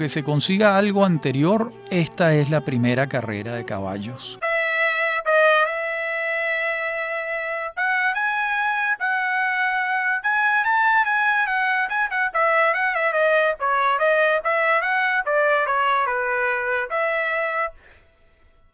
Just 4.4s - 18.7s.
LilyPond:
\new Staff \with { instrumentName = "trumpet" } { \time 4/4 \tempo 4 = 144 e''2 dis''4 e''4~ | e''1 | fis''4 gis''2 fis''4~ | fis''2 gis''4 a''4 |
gis''4 fis''4 gis''8 fis''8 e''4 | fis''8 e''8 dis''4 cis''4 dis''4 | e''4 fis''4 d''4 cis''4 | b'2 e''2 | }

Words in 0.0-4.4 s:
que se consiga algo anterior, esta es la primera carrera de caballos